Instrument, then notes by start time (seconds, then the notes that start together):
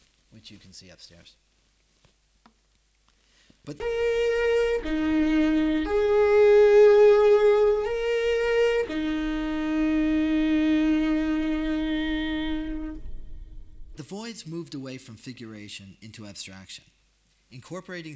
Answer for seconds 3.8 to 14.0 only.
viola
3.80 A#4
4.84 D#4
5.85 G#4
7.84 A#4
8.88 D#4